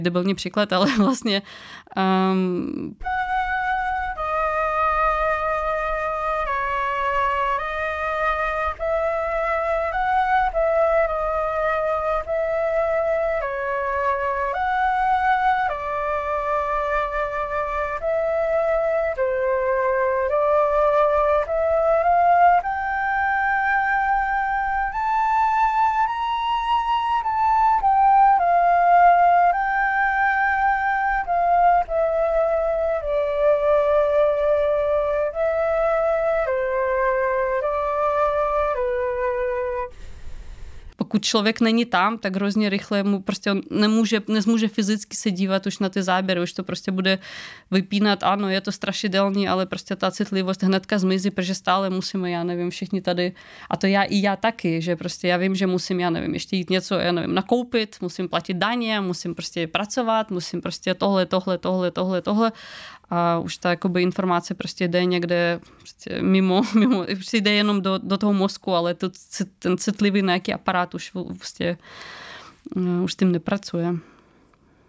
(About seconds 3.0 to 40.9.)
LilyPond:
\new Staff \with { instrumentName = "flute" } { \time 4/4 \tempo 4 = 52 fis''4 dis''2 cis''4 | dis''4 e''4 fis''8 e''8 dis''4 | e''4 cis''4 fis''4 d''4~ | d''4 e''4 c''4 d''4 |
e''8 f''8 g''2 a''4 | ais''4 a''8 g''8 f''4 g''4~ | g''8 f''8 e''4 d''2 | e''4 c''4 d''4 b'4 | }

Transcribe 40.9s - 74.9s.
pokud člověk není tam, tak hrozně rychle mu prostě on nemůže, nezmůže fyzicky se dívat už na ty záběry, už to prostě bude vypínat, ano, je to strašidelný, ale prostě ta citlivost hnedka zmizí, protože stále musíme, já nevím, všichni tady, a to já i já taky, že prostě já vím, že musím, já nevím, ještě jít něco, já nevím, nakoupit, musím platit daně, musím prostě pracovat, musím prostě tohle, tohle, tohle, tohle, tohle a už ta jakoby informace prostě jde někde prostě mimo, mimo prostě jde jenom do, do toho mozku, ale to, ten citlivý nějaký aparát už prostě uh, už s tím nepracuje.